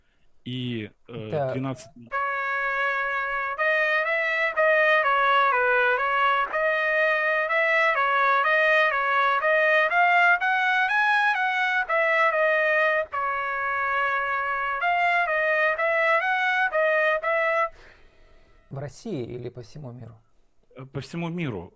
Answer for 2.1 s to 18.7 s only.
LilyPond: \new Staff \with { instrumentName = "trumpet" } { \time 4/4 \tempo 4 = 123 cis''2. dis''4 | e''4 dis''4 cis''4 b'4 | cis''4 dis''2 e''4 | cis''4 dis''4 cis''4 dis''4 |
f''4 fis''4 gis''4 fis''4 | e''4 dis''4. cis''4.~ | cis''2 f''4 dis''4 | e''4 fis''4 dis''4 e''4 | }